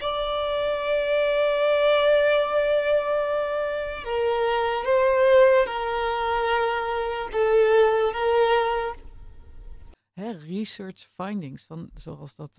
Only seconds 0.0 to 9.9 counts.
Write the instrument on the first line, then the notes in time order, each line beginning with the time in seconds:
violin
0.00 D5
4.04 A#4
4.85 C5
5.66 A#4
7.32 A4
8.13 A#4